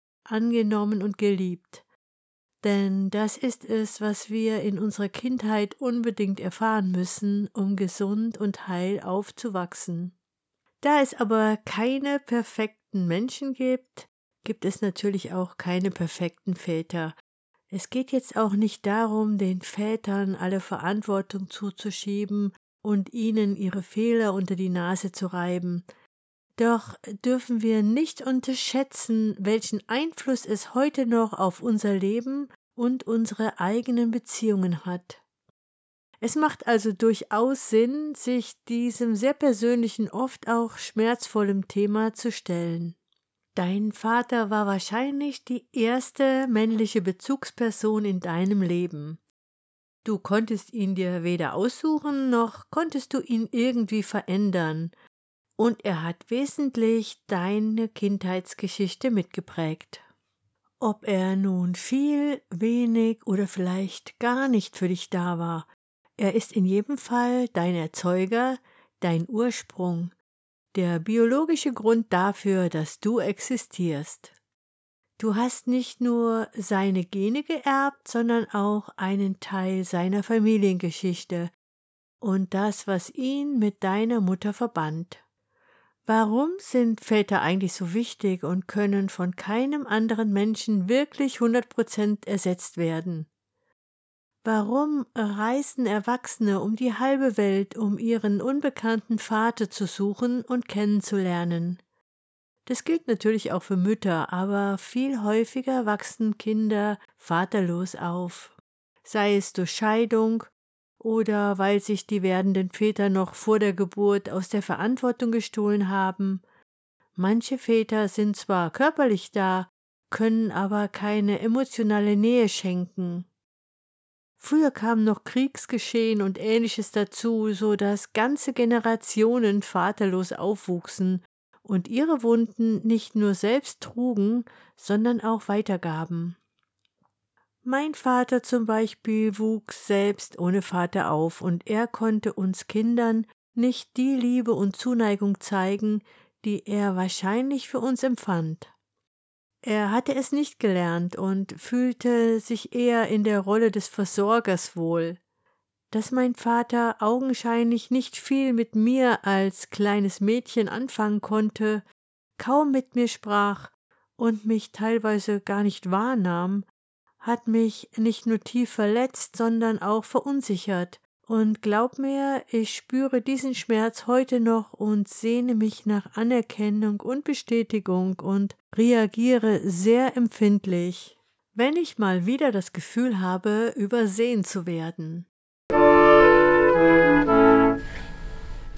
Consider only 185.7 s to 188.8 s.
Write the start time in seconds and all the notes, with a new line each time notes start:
185.70 D3 F4 A4 D5
186.21 B4
186.73 E3 E4 G#4
187.01 D4
187.25 A2 C#4 E4 A4